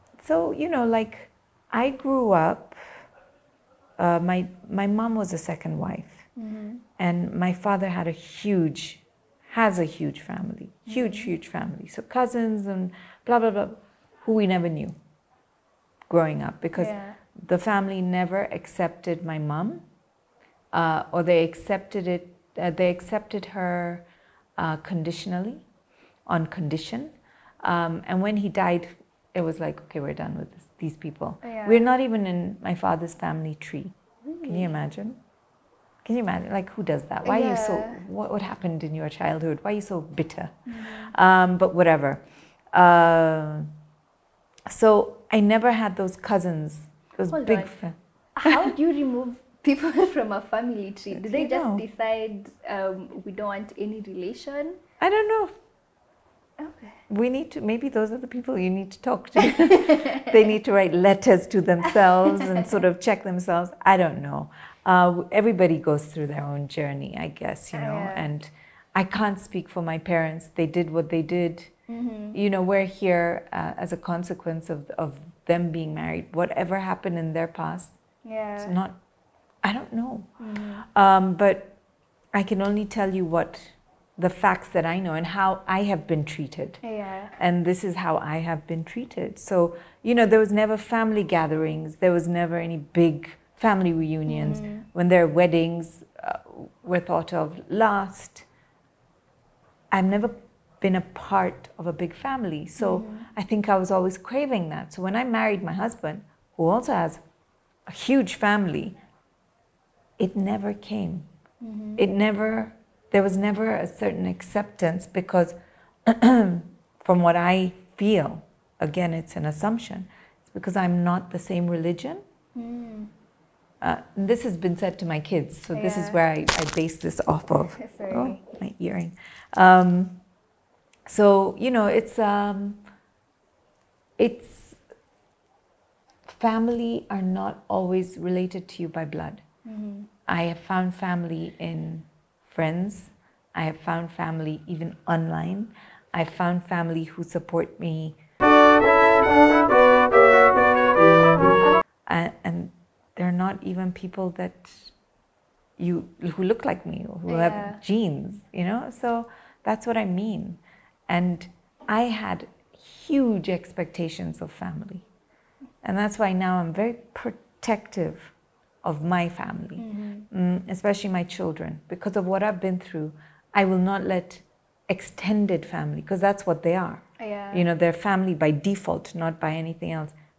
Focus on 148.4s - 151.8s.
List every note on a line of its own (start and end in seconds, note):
148.40 148.82 D4
148.40 148.83 F#4
148.40 149.68 A4
148.40 148.80 D5
148.80 149.25 C#4
148.80 149.27 E4
148.80 149.22 E5
149.22 149.68 D4
149.22 149.49 D4
149.22 149.65 F#5
149.50 149.69 E4
149.68 150.10 B3
149.68 150.11 F#4
149.68 150.11 B4
149.68 150.11 D5
150.10 150.53 A#3
150.10 150.32 G4
150.10 150.54 C#5
150.10 150.54 E5
150.32 150.96 F#4
150.54 150.96 B3
150.54 151.38 B4
150.54 150.75 D5
150.75 150.94 C#5
150.94 151.39 E3
150.94 151.19 G4
150.94 151.37 D5
151.22 151.35 E4
151.35 151.82 F#3
151.35 151.57 C#4
151.35 151.81 A#4
151.35 151.82 C#5
151.64 151.71 D4
151.71 151.82 E4